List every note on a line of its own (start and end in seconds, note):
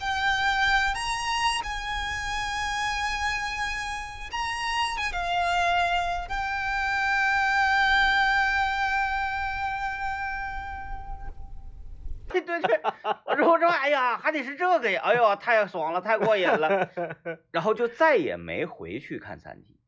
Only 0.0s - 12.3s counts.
0.00 0.94 G5
0.94 1.61 A#5
1.63 4.30 G#5
4.31 4.97 A#5
4.97 5.12 G#5
5.12 6.28 F5
6.28 11.28 G5